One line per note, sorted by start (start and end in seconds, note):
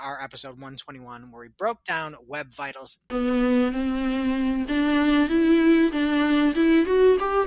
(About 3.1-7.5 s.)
3.10 3.71 B3
3.71 4.65 C4
4.68 5.29 D4
5.29 5.91 E4
5.92 6.54 D4
6.55 6.85 E4
6.85 7.17 F#4
7.19 7.47 G4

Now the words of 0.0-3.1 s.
our episode 121, where we broke down Web Vitals,